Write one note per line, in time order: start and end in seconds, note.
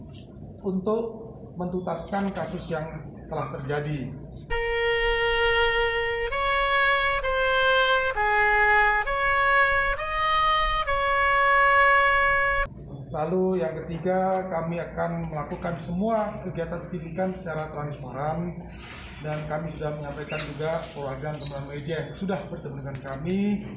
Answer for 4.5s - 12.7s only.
4.50 6.30 A#4
6.30 7.21 C#5
7.22 8.13 C5
8.15 9.05 G#4
9.05 9.96 C#5
9.98 10.86 D#5
10.86 12.66 C#5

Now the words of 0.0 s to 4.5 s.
untuk mentutaskan kasus yang telah terjadi.